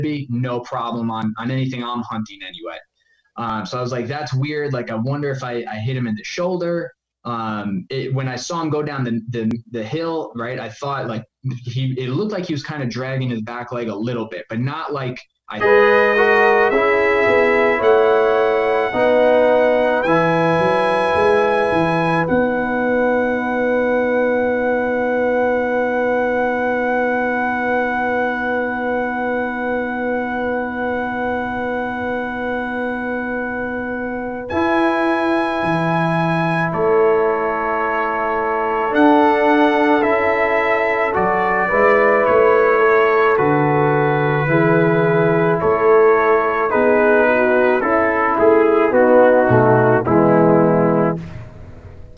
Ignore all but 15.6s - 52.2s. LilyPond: <<
  \new Staff \with { instrumentName = "trumpet" } { \time 4/4 \tempo 4 = 54 dis''4 e''4 fis''2 | gis''2 fis''2~ | fis''1~ | fis''1~ |
fis''4 gis''2 cis''4~ | cis''4 fis''4 e''4 d''4 | cis''4 b'2 cis''4 | b'4 a'8 gis'8 fis'4 e'4 | }
  \new Staff \with { instrumentName = "horn" } { \time 4/4 b'8 ais'8 gis'4 cis''4 b'4~ | b'1~ | b'1~ | b'1~ |
b'2. a'4~ | a'2.~ a'8 b'8~ | b'8 a'4. gis'4 a'4 | gis'8 fis'8 e'4 dis'4 b4 | }
  \new Staff \with { instrumentName = "trombone" } { \time 4/4 gis'8 fis'8 e'2 dis'4 | e'2 dis'2~ | dis'1~ | dis'1~ |
dis'4 e'2.~ | e'4 d'4 e'4 fis'8 e'8~ | e'4 fis'4 e'2 | dis'4 e'4 b8 a8 gis4 | }
  \new Staff \with { instrumentName = "tuba" } { \time 4/4 gis4 cis'8 b8 a4 b4 | e8 fis8 gis8 e8 b2~ | b1~ | b1~ |
b4 e'4 e4 a4~ | a4 d'4 cis'4 fis8 gis8 | a4 d4 e4 a4 | b4 cis'8 a8 b8 b,8 e4 | }
>>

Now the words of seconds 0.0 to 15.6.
be, no problem on on anything I'm hunting anyway. Um, so I was like, that's weird. Like, I wonder if I, I hit him in the shoulder. Um, it, when I saw him go down the, the, the hill, right, I thought like he, it looked like he was kind of dragging his back leg a little bit, but not like I